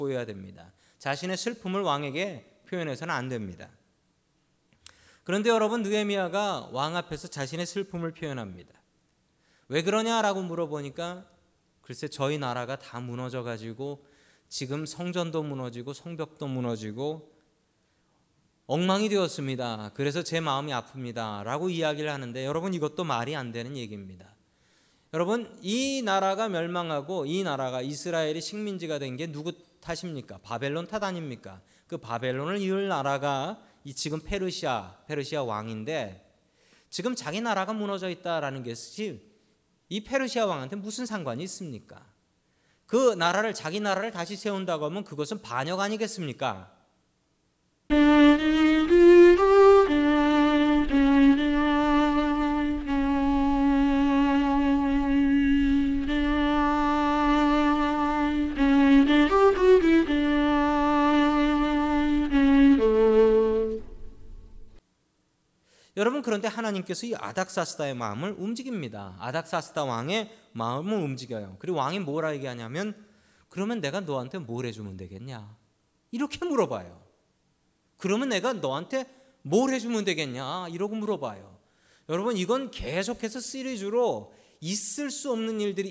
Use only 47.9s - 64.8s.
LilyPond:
\new Staff \with { instrumentName = "viola" } { \time 4/4 \tempo 4 = 121 d'4 dis'4 f'4 g'4 | d'2 cis'4 d'4~ | d'2 cis'2~ | cis'1~ |
cis'8 d'2.~ d'8~ | d'4. cis'4 d'8 g'8 fis'8 | e'8 d'2.~ d'8~ | d'4 cis'4 a2 | }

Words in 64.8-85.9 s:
여러분 그런데 하나님께서 이 아닥사스다의 마음을 움직입니다. 아닥사스다 왕의 마음을 움직여요. 그리고 왕이 뭐라 얘기하냐면 그러면 내가 너한테 뭘 해주면 되겠냐? 이렇게 물어봐요. 그러면 내가 너한테 뭘 해주면 되겠냐? 이러고 물어봐요. 여러분, 이건 계속해서 시리즈로 있을 수 없는 일들이